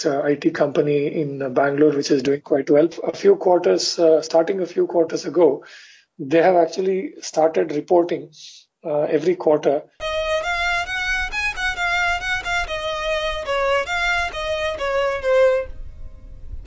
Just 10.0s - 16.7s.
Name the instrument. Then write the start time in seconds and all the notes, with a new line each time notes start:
violin
10.00 D#5
10.43 F5
10.86 F#5
11.32 G#5
11.56 F#5
11.76 F5
12.20 F#5
12.44 F5
12.67 D#5
13.45 C#5
13.86 F5
14.32 D#5
14.78 C#5
15.21 C5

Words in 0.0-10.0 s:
uh, IT company in uh, Bangalore, which is doing quite well. A few quarters, uh, starting a few quarters ago, they have actually started reporting uh, every quarter